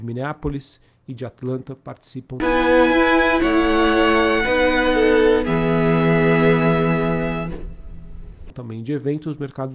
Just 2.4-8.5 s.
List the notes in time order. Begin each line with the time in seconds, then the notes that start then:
2.40 B3 E4 B4 G#5
2.90 E4
3.40 A3 C#5 F#5
4.44 B3 D#4 B4
4.94 A4
5.44 E3 B3 G#4 E5